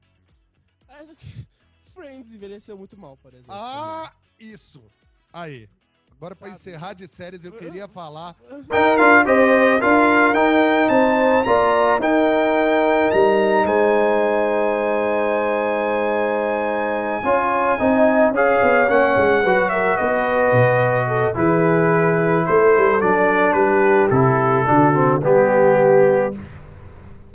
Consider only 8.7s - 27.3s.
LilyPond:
<<
  \new Staff \with { instrumentName = "trumpet" } { \time 4/4 \tempo 4 = 109 g''8 f''8 dis''4 f''4 g''4 | a''4 ais''4 g''2 | ais''4 gis''2.~ | gis''1~ |
gis''4. f''4 fis''4. | e''8 dis''2~ dis''8 b'4~ | b'4 c''4 d''4 b'4 | a'2 g'2 | }
  \new Staff \with { instrumentName = "horn" } { \time 4/4 ais'4 c''4 ais'2 | c''4 d''4 ais'2~ | ais'4 c''2.~ | c''2.~ c''8 cis''8~ |
cis''8 dis''4 cis''2 b'8 | ais'8 b'2 a'8 gis'4~ | gis'4 a'2 g'4~ | g'4 fis'4 g'2 | }
  \new Staff \with { instrumentName = "trombone" } { \time 4/4 dis'8 f'8 g'4 f'4 dis'4~ | dis'4 f'4 dis'2~ | dis'1~ | dis'2.~ dis'8 f'8~ |
f'8 dis'4 gis'4 cis'4 fis'8~ | fis'2. e'4~ | e'2 d'2 | e'4 d'8 c'8 b2 | }
  \new Staff \with { instrumentName = "tuba" } { \time 4/4 dis'8 d'8 c'4 d'4 dis'4 | c'4 ais4 dis'2 | g4 gis2.~ | gis2.~ gis8 cis'8~ |
cis'8 c'4 cis'8 b8 ais8 gis8 fis8~ | fis8 b4 b,4. e4~ | e4 a8 g8 fis4 g4 | c4 d4 g2 | }
>>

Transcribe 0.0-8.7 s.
É, Friends envelheceu muito mal, por exemplo. Ah, isso! Aí. Agora, pra Sabe? encerrar de séries, eu queria falar.